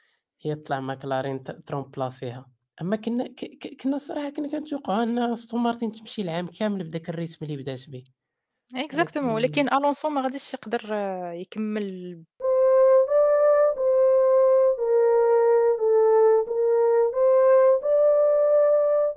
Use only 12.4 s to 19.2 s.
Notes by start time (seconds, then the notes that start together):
12.40 C5
13.07 D5
13.76 C5
14.77 A#4
15.78 A4
16.47 A#4
17.13 C5
17.81 D5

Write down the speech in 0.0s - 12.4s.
هي طلع ماكلارين تremplaceيها، أمّا كنا كنا الصراحة كنا كنتوقعوا أن أستون مارتن تمشي العام كامل بداك ال rythme اللي بدات به، exactement ولكن ألونسو ما غاديش يقدر يكمّل